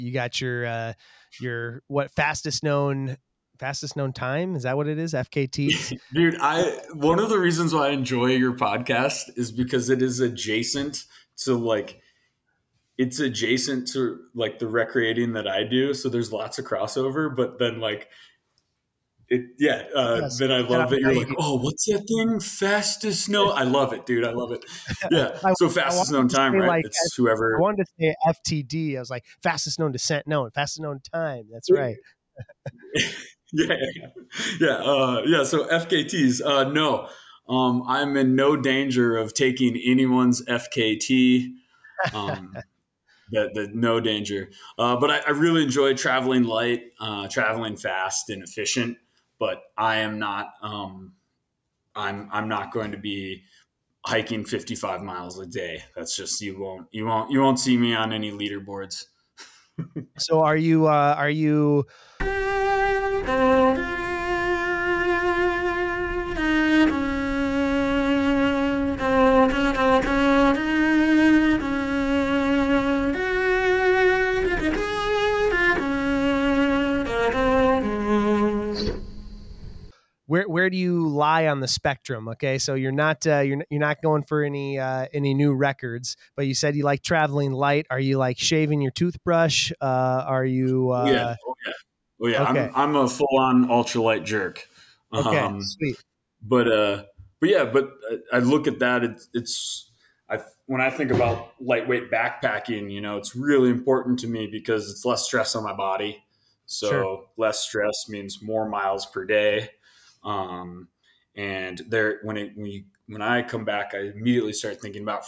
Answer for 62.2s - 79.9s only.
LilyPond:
\new Staff \with { instrumentName = "cello" } { \time 4/4 \tempo 4 = 115 g'2 c'4 f'4~ | f'1 | dis'4 cis'2.~ | cis'4 c'4 cis'8 c'8 cis'4 |
dis'2 cis'2~ | cis'4 fis'2~ fis'8 f'16 dis'16 | gis'4. f'8 cis'2~ | cis'8 ais8 c'4 gis2 | }